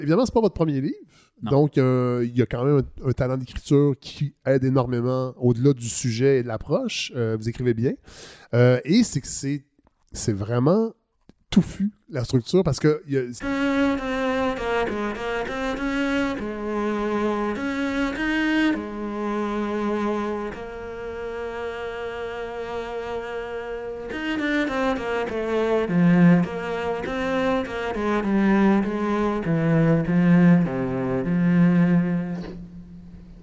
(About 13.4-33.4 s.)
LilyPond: \new Staff \with { instrumentName = "cello" } { \time 4/4 \tempo 4 = 101 cis'4 c'4 ais8 gis8 ais8 c'8 | cis'4 gis2 cis'4 | dis'4 gis2. | ais1~ |
ais2 dis'8 d'8 c'8 ais8 | a4 f4 ais4 c'4 | ais8 gis8 g4 gis4 e4 | f4 c4 f2 | }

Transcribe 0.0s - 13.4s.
Évidemment, c'est pas votre premier livre, Non. donc euh, il y a quand même un, un talent d'écriture qui aide énormément au-delà du sujet et de l'approche. Euh, vous écrivez bien. Euh, et c'est que c'est c'est vraiment touffu, la structure, parce que il y a-